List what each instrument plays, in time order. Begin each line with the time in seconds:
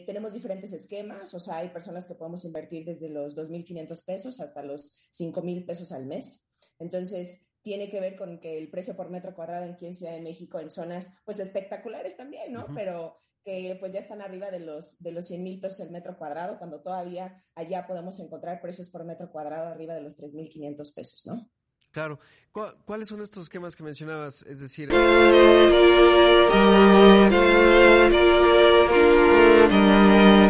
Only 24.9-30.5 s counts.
24.90 cello A3, viola F4, violin C5 F5
25.31 violin D#5
25.68 cello A#3, violin A#4 D5
26.48 cello G3, viola G4, violin D#5
27.29 cello A3, viola F4, violin C5 F5
28.10 cello A#3, violin A#4 D5
28.88 violin F4 A#4
28.94 viola D4
29.31 cello A3
29.70 cello G3, violin A#4 D#5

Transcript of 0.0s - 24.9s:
tenemos diferentes esquemas, o sea, hay personas que podemos invertir desde los 2.500 pesos hasta los 5.000 pesos al mes. Entonces, tiene que ver con que el precio por metro cuadrado aquí en Ciudad de México en zonas pues espectaculares también, ¿no? Pero que pues ya están arriba de los, de los 100 mil pesos el metro cuadrado, cuando todavía allá podemos encontrar precios por metro cuadrado arriba de los 3.500 pesos, ¿no? Claro. ¿Cuáles son estos esquemas que mencionabas? Es decir,